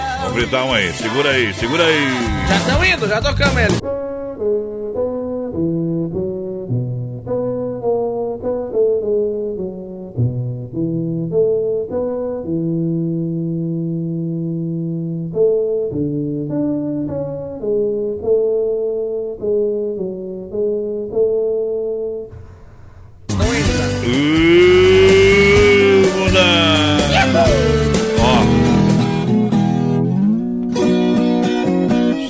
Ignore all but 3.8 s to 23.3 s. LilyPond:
\new Staff \with { instrumentName = "tuba" } { \time 4/4 \tempo 4 = 104 cis'4 gis4 b4 e4 | fis4 b,4 b4 ais4 | b8 a8 gis4 fis4 b,4 | e4 a4 b4 e4~ |
e1 | a4 d4 d'4 cis'4 | gis4 a2 gis4 | fis4 gis4 a2 | }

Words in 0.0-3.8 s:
Vamos fritar um aí. Segura aí, segura aí. Já estão indo, já tocamos eles.